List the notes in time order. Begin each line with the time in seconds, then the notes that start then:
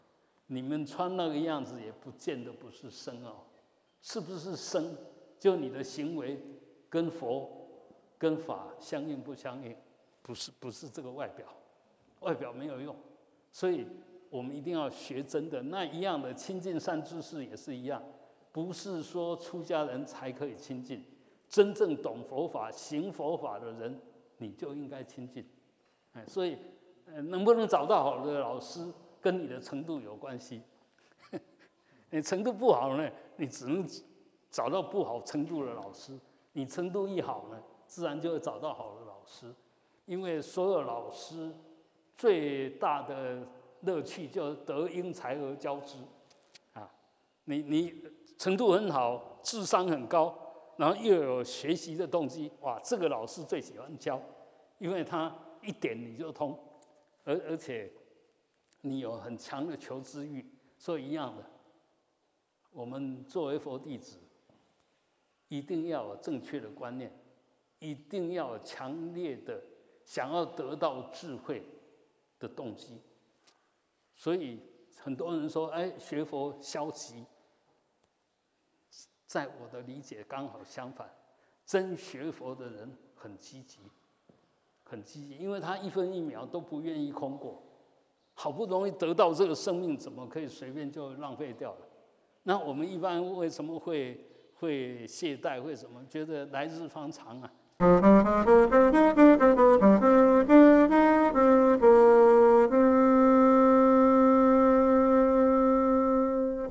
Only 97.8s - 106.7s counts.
97.80 F3
98.01 G3
98.23 G#3
98.45 A#3
98.71 C4
98.92 D#4
99.16 D4
99.39 C4
99.55 B3
99.80 G3
100.00 C4
100.48 D4
100.89 D#4
101.33 C4
101.80 A#3
102.69 C4